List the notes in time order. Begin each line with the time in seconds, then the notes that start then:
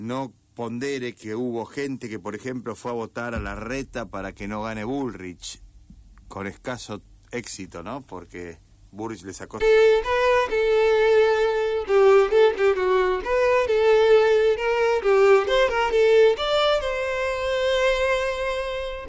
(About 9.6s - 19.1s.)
9.60 A4
10.03 B4
10.50 A4
11.87 G4
12.31 A4
12.57 G4
12.76 F#4
13.24 B4
13.67 A4
14.56 A#4
15.02 G4
15.47 C5
15.68 A#4
15.91 A4
16.37 D5
16.80 C5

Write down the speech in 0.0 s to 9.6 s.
no pondere que hubo gente que, por ejemplo, fue a votar a la reta para que no gane Bullrich, con escaso éxito, ¿no? Porque Bullrich le sacó